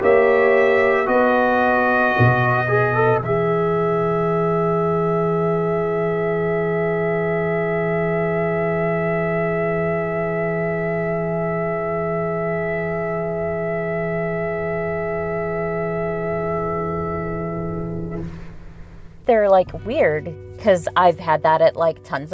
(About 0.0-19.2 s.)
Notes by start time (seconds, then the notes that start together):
0.00 A#3 G4 C#5 E5
1.06 B3 F#4 B4 D#5
2.18 B2
2.68 G#4
2.94 A4
3.20 E3 G#4 E5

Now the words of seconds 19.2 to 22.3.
they're like weird, because I've had that at like tons